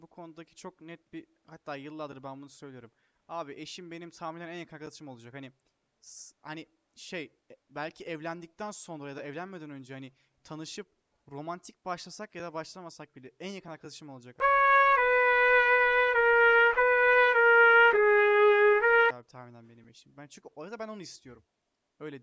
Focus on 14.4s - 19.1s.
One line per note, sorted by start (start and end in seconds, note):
14.40 14.97 C#5
14.97 16.14 B4
16.14 16.73 A#4
16.76 17.34 B4
17.34 17.93 A#4
17.93 18.81 G#4
18.81 19.10 A#4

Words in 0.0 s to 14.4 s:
bu konudaki çok net bir hatta yıllardır ben bunu söylüyorum. Abi eşim benim tahminen en yakın arkadaşım olacak. Hani hani şey e, belki evlendikten sonra ya da evlenmeden önce hani tanışıp romantik başlasak ya da başlamasak bile en yakın arkadaşım olacak